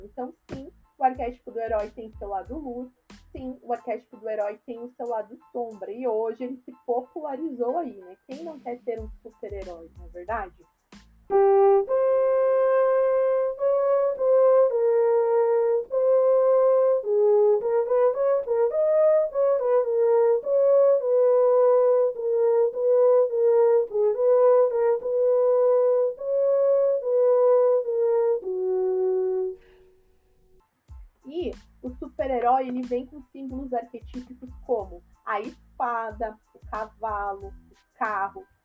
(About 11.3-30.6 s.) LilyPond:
\new Staff \with { instrumentName = "horn" } { \time 4/4 \tempo 4 = 105 g'4 c''2. | cis''4 c''4 ais'2 | c''2 gis'4 ais'8 b'8 | cis''8 ais'8 dis''4 cis''8 b'8 ais'4 |
cis''4 b'2 ais'4 | b'4 ais'4 gis'8 b'4 ais'8 | b'2 cis''4. b'8~ | b'4 ais'4 fis'2 | }